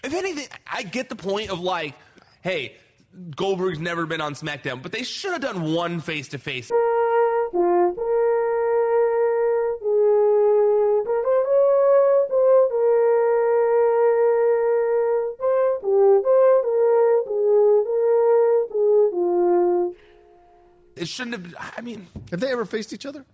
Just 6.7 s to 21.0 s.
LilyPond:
\new Staff \with { instrumentName = "horn" } { \time 4/4 \tempo 4 = 145 ais'2 f'4 ais'4~ | ais'2.~ ais'8 gis'8~ | gis'2~ gis'8 ais'8 c''8 cis''8~ | cis''4. c''4 ais'4.~ |
ais'1~ | ais'4 c''4 g'4 c''4 | ais'4. gis'4. ais'4~ | ais'4 gis'4 f'2 | }